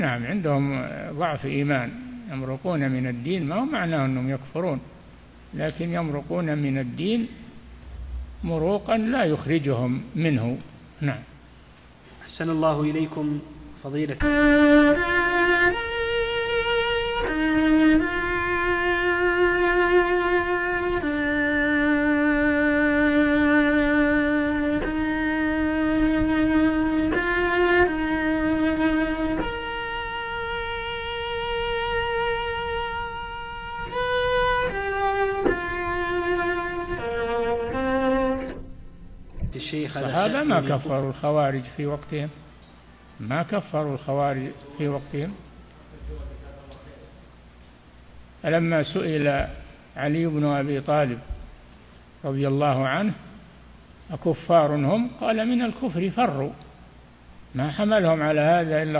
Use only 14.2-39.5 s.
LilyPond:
\new Staff \with { instrumentName = "cello" } { \time 4/4 \tempo 4 = 79 d'4 f'4 ais'2 | dis'4 f'2.~ | f'4 d'2.~ | d'2 dis'2~ |
dis'4 f'4 dis'2 | ais'1~ | ais'2 b'4 g'4 | f'2 ais4 c'4 | }